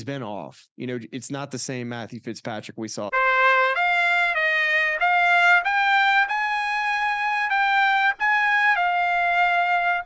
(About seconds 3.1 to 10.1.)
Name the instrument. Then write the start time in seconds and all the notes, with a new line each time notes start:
trumpet
3.12 C5
3.75 F5
4.35 D#5
5.00 F5
5.64 G5
6.28 G#5
7.50 G5
8.19 G#5
8.76 F5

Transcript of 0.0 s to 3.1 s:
been off. You know, it's not the same Matthew Fitzpatrick we saw